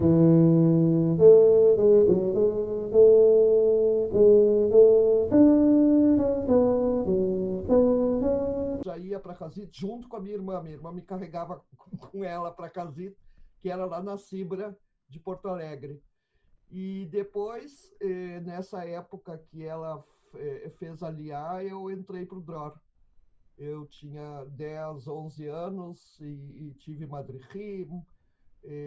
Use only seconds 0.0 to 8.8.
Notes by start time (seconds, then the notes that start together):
0.00 E3
1.18 A3
1.76 G#3
2.07 F#3
2.34 G#3
2.92 A3
4.13 G#3
4.71 A3
5.30 D4
6.17 C#4
6.47 B3
7.05 F#3
7.68 B3
8.21 C#4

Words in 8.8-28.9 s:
já ia para Hazit junto com a minha irmã. Minha irmã me carregava com ela para Hazit, que era lá na Cibra de Porto Alegre. E depois, eh, nessa época que ela eh, fez aliar, eu entrei para o DROR. eu tinha 10, 11 anos e, e tive madrihim,